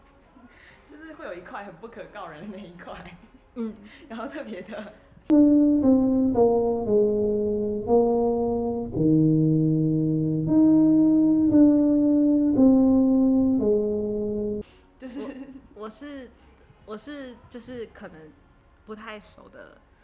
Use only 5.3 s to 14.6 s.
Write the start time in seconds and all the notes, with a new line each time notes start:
5.30 D4
5.82 C4
6.34 A#3
6.86 G#3
7.86 A#3
8.95 D#3
10.46 D#4
11.50 D4
12.56 C4
13.59 G#3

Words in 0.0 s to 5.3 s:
就是会有一块很不可告人的那一块，嗯，然后特别的，